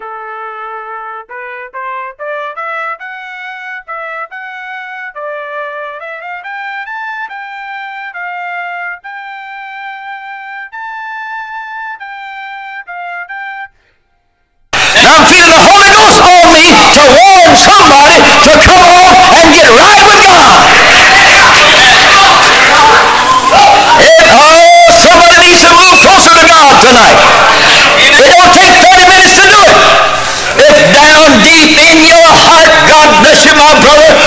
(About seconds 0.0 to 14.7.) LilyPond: \new Staff \with { instrumentName = "trumpet" } { \time 4/4 \tempo 4 = 140 a'2. b'4 | c''4 d''4 e''4 fis''4~ | fis''4 e''4 fis''2 | d''2 e''8 f''8 g''4 |
a''4 g''2 f''4~ | f''4 g''2.~ | g''4 a''2. | g''2 f''4 g''4 | }